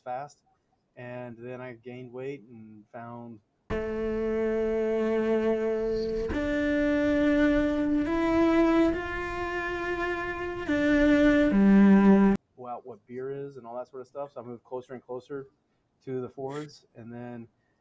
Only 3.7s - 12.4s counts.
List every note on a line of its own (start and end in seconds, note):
3.70 6.30 A3
6.33 8.06 D4
8.06 8.93 E4
8.93 10.67 F4
10.67 11.51 D4
11.51 12.36 G3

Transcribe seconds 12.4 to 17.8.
out what beer is and all that sort of stuff. So I moved closer and closer to the forwards, and then